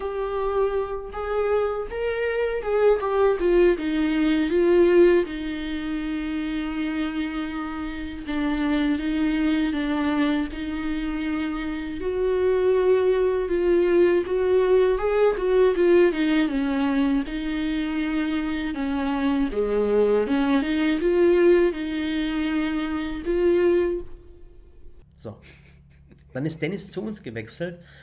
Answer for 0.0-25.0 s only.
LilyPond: \new Staff \with { instrumentName = "viola" } { \time 4/4 \tempo 4 = 80 g'4. gis'4 ais'4 gis'8 | g'8 f'8 dis'4 f'4 dis'4~ | dis'2. d'4 | dis'4 d'4 dis'2 |
fis'2 f'4 fis'4 | gis'8 fis'8 f'8 dis'8 cis'4 dis'4~ | dis'4 cis'4 gis4 cis'8 dis'8 | f'4 dis'2 f'4 | }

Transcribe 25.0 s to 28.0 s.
So. Dann ist Dennis zu uns gewechselt